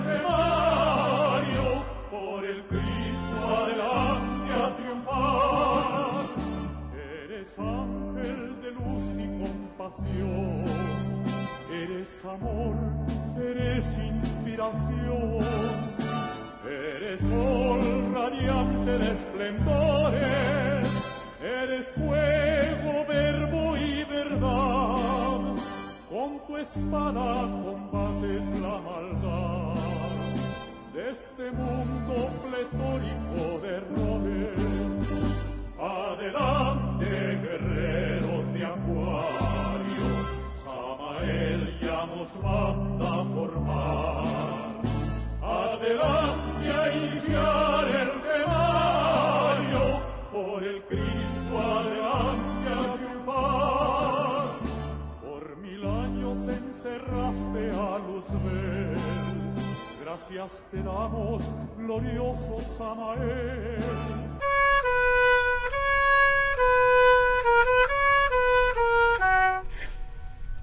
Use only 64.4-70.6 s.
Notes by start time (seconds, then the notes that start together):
64.40 C#5
64.83 B4
65.71 C#5
66.57 B4
67.44 A#4
67.65 B4
67.88 C#5
68.30 B4
68.75 A#4
69.19 F#4